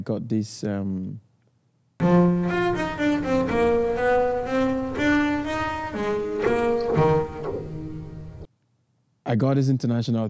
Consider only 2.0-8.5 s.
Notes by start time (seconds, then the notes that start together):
2.00 F3
2.49 F4
2.75 D#4
2.98 D4
3.24 C4
3.49 A#3
3.96 B3
4.45 C4
4.98 D4
5.45 D#4
5.94 G#3
6.45 A#3
6.96 D#3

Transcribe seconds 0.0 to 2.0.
got this. Um,